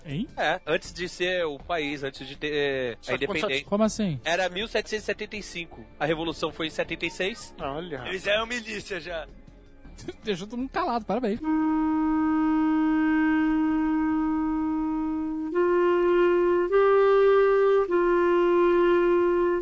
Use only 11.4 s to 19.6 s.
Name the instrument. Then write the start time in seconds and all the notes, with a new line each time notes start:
clarinet
11.40 D#4
15.52 F4
16.69 G4
17.88 F4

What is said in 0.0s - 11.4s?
Hein? É, antes de ser o país, antes de ter Só a independência. Como assim? Era 1775. A Revolução foi em 76. Olha. Eles eram milícia já. Deixou todo mundo calado, parabéns.